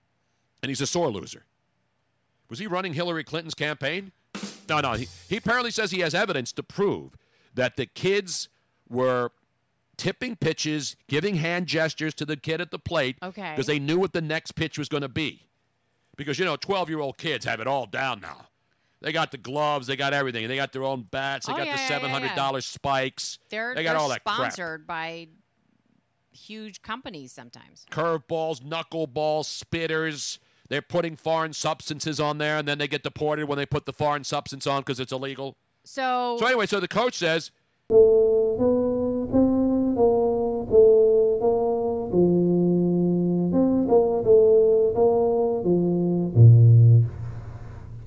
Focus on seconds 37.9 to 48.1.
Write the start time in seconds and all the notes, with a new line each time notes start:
37.90 A3
38.58 B3
39.32 C4
39.96 A#3
40.70 A3
41.40 A#3
42.12 F3
43.52 C4
43.88 A#3
44.24 A3
44.95 A#3
45.63 F3
46.34 A#2